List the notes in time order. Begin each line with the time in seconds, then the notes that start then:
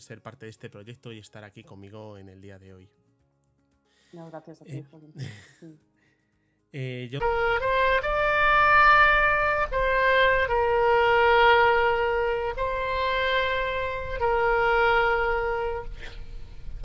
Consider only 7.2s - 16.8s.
7.20 A#4
7.60 C5
8.02 D5
9.71 C5
10.48 A#4
12.56 C5
14.20 A#4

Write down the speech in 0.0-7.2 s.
ser parte de este proyecto y estar aquí conmigo en el día de hoy. No, gracias a ti, eh, yo